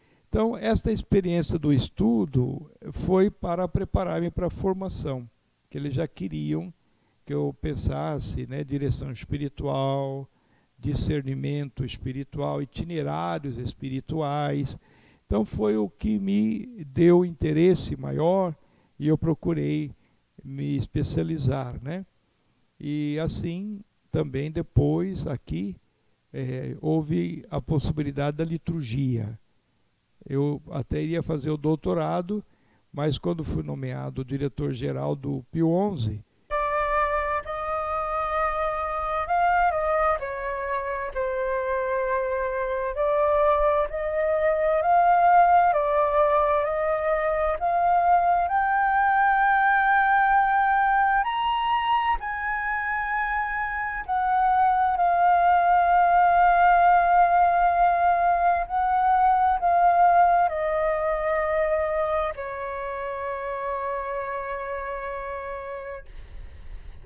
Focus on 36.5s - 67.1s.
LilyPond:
\new Staff \with { instrumentName = "flute" } { \time 4/4 \tempo 4 = 65 d''4 dis''2 f''8 dis''8 | cis''4 c''2 d''4 | dis''4 f''4 d''4 dis''4 | f''4 g''2. |
ais''4 gis''2 fis''4 | f''1 | fis''4 f''4 dis''2 | cis''1 | }